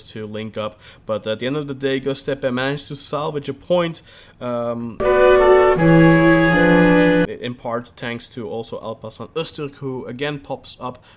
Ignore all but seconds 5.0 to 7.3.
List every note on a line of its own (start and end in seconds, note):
5.00 5.76 B3
5.00 5.77 F#4
5.00 5.38 B4
5.00 5.75 D5
5.38 5.76 A4
5.76 6.51 E3
5.76 6.52 E4
5.76 7.25 G#4
5.76 6.55 C#5
6.51 7.25 F3
6.51 7.25 D4
6.51 7.25 B4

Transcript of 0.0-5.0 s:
two link up. But at the end of the day, Göztepe managed to salvage a point, um,